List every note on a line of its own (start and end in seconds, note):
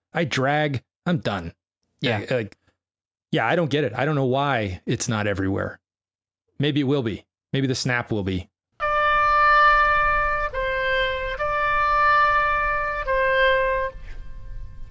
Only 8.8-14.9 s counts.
8.80 10.49 D5
10.53 11.37 C5
11.38 13.06 D5
13.06 13.90 C5